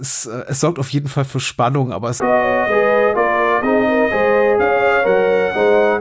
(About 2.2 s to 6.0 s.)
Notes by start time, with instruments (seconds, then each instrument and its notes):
2.20 tuba B3, trombone F#4, trumpet D#5, horn D#5
2.41 horn C#5
2.67 tuba G#3, trombone G#4, horn B4
3.14 tuba A#3, trombone F4, horn A#4, trumpet D5
3.61 tuba C4, trombone D#4, horn G#4, trumpet D#5
3.88 horn A#4
4.10 tuba G#3, trombone G#4, horn C5
4.58 tuba C#4, horn C#5, trumpet F5
5.03 tuba F#3, trombone A#4, trumpet F#5
5.54 tuba G#3, trombone D#4, horn C5